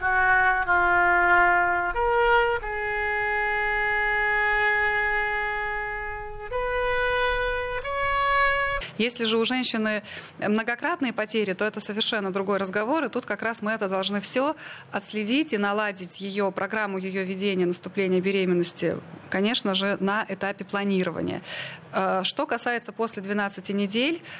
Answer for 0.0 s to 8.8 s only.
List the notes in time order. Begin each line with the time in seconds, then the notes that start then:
0.00 F#4
0.65 F4
1.94 A#4
2.61 G#4
6.51 B4
7.83 C#5